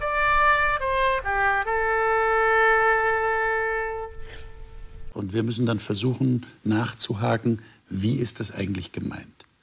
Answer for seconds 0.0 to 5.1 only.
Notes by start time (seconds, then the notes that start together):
0.00 D5
0.80 C5
1.24 G4
1.65 A4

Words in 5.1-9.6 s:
Und wir müssen dann versuchen nachzuhaken, wie ist das eigentlich gemeint?